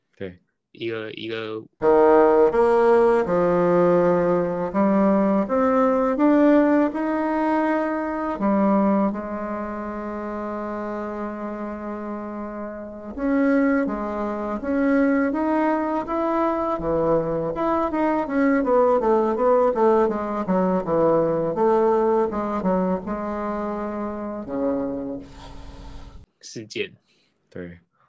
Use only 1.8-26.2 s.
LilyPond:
\new Staff \with { instrumentName = "bassoon" } { \time 4/4 \tempo 4 = 82 dis4 ais4 f2 | g4 c'4 d'4 dis'4~ | dis'4 g4 gis2~ | gis2.~ gis8 cis'8~ |
cis'8 gis4 cis'4 dis'4 e'8~ | e'8 e4 e'8 dis'8 cis'8 b8 a8 | b8 a8 gis8 fis8 e4 a4 | gis8 fis8 gis2 cis4 | }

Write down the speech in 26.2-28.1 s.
事件，对，